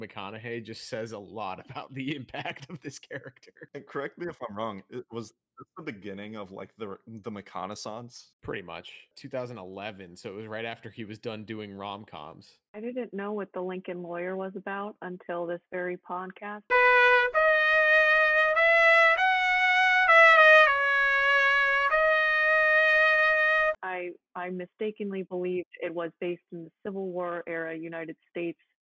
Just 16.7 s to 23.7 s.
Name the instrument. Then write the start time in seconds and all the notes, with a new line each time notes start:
trumpet
16.70 B4
17.34 D#5
18.55 E5
19.17 F#5
20.08 E5
20.37 D#5
20.67 C#5
21.90 D#5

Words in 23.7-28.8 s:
I I mistakenly believed it was based in the Civil War era United States